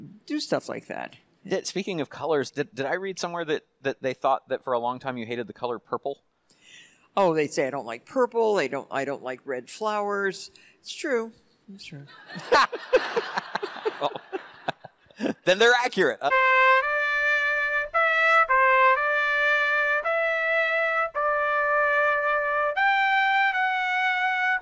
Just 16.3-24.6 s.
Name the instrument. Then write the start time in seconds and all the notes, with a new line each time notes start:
trumpet
16.30 C5
16.82 D5
17.93 E5
18.48 C5
18.95 D5
20.04 E5
21.14 D5
22.75 G5
23.53 F#5